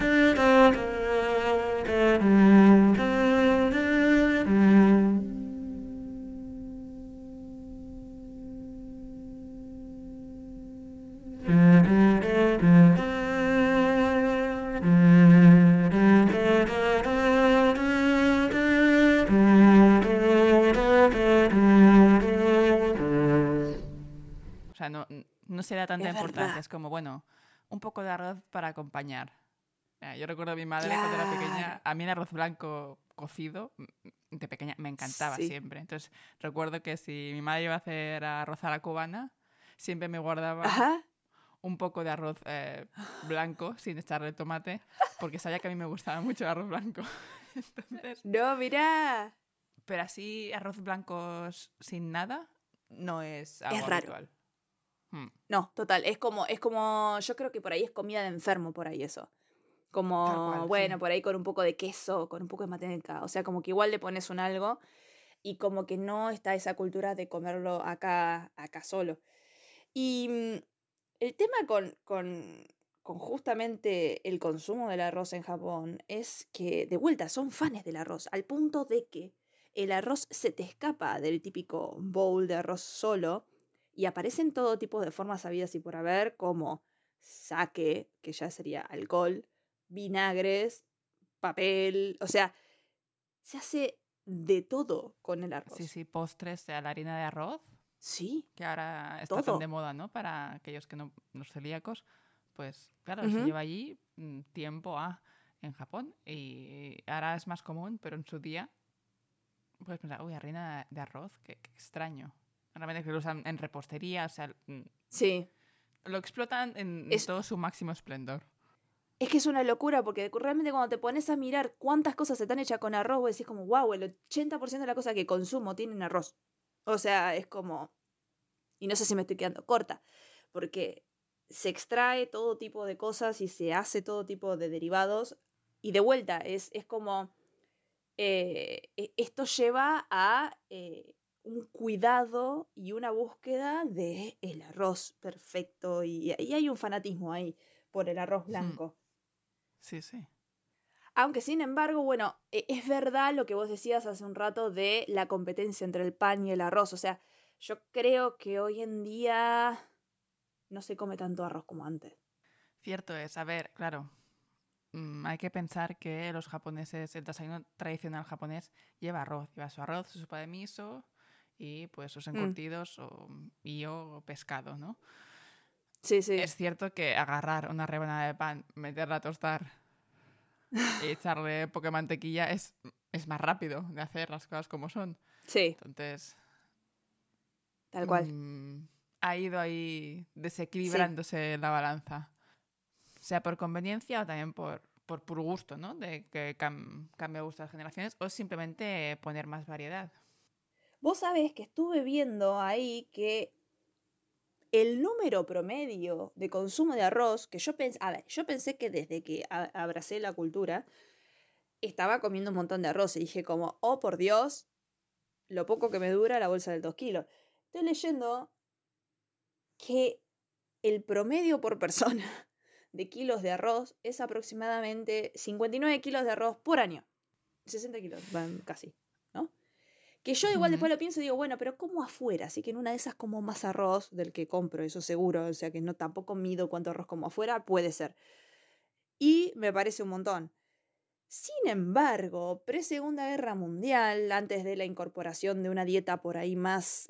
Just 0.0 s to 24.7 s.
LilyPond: \new Staff \with { instrumentName = "cello" } { \time 4/4 \tempo 4 = 81 d'8 c'8 ais4. a8 g4 | c'4 d'4 g4 c'4~ | c'1~ | c'2.~ c'8 f8 |
g8 a8 f8 c'2~ c'8 | f4. g8 a8 ais8 c'4 | cis'4 d'4 g4 a4 | b8 a8 g4 a4 d4 | }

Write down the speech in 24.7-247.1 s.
O sea, no, no se da tanta Es importancia. verdad. Es como, bueno, un poco de arroz para acompañar. Eh, Yo recuerdo a mi madre cuando era pequeña, Claro. a mí el arroz blanco cocido mm, de pequeña me encantaba Sí. siempre. Entonces recuerdo que si mi madre iba a hacer arroz a la cubana, siempre me guardaba Ajá. un poco de arroz eh, blanco sin echarle tomate, porque sabía que a mí me gustaba mucho el arroz blanco. Entonces, No, mirá. pero así arroz blancos sin nada no es algo Es raro. habitual. Hmm. No, total. Es como, es como, yo creo que por ahí es comida de enfermo, por ahí eso. Como, cual, bueno, sí. por ahí con un poco de queso, con un poco de manteca. O sea, como que igual le pones un algo y como que no está esa cultura de comerlo acá, acá solo. Y mm, el tema con, con, con justamente el consumo del arroz en Japón es que, de vuelta, son fans del arroz, al punto de que el arroz se te escapa del típico bowl de arroz solo y aparecen todo tipo de formas habidas y por haber, como sake, que ya sería alcohol, vinagres, papel, o sea, se hace de todo con el arroz. Sí, sí, postres a la harina de arroz, Sí, que ahora está Todo. tan de moda, ¿no? Para aquellos que no, los celíacos, pues claro, se lleva allí mm, tiempo a, en Japón y ahora es más común, pero en su día puedes pensar, uy, harina de arroz, qué, qué extraño. Realmente que lo usan en repostería, o sea, mm, sí. lo explotan en Es- todo su máximo esplendor. Es que es una locura porque realmente cuando te pones a mirar cuántas cosas están hechas con arroz, vos decís como, wow, el 80% de la cosa que consumo tienen arroz. O sea, es como... Y no sé si me estoy quedando corta, porque se extrae todo tipo de cosas y se hace todo tipo de derivados. Y de vuelta, es, es como... eh, e- esto lleva a eh, un cuidado y una búsqueda de el arroz perfecto. Y, y hay un fanatismo ahí por el arroz blanco. Sí, sí. Aunque sin embargo, bueno, e- es verdad lo que vos decías hace un rato de la competencia entre el pan y el arroz. O sea, yo creo que hoy en día no se come tanto arroz como antes. Cierto es, a ver, claro, hay que pensar que los japoneses, el desayuno tradicional japonés lleva arroz, lleva su arroz, su sopa de miso y pues sus encurtidos o, y o pescado, ¿no? Sí, sí. Es cierto que agarrar una rebanada de pan, meterla a tostar y echarle poca mantequilla es, es más rápido de hacer las cosas como son. Sí, Entonces, tal cual. mm, ha ido ahí desequilibrándose la balanza. Sea por conveniencia o también por, por puro gusto, ¿no? De que cam- cambie el gusto de las generaciones o simplemente poner más variedad. Vos sabés que estuve viendo ahí que el número promedio de consumo de arroz, que yo pensé, yo pensé que desde que abracé la cultura, estaba comiendo un montón de arroz y dije como, oh por Dios, lo poco que me dura la bolsa del 2 kilos. Estoy leyendo que el promedio por persona de kilos de arroz es aproximadamente 59 kilos de arroz por año. 60 kilos, van casi, ¿no? Que yo igual después lo pienso y digo, bueno, pero como afuera, así que en una de esas como más arroz del que compro, eso seguro, o sea que no tampoco mido cuánto arroz como afuera, puede ser. Y me parece un montón. Sin embargo, pre-segunda guerra mundial, antes de la incorporación de una dieta por ahí más,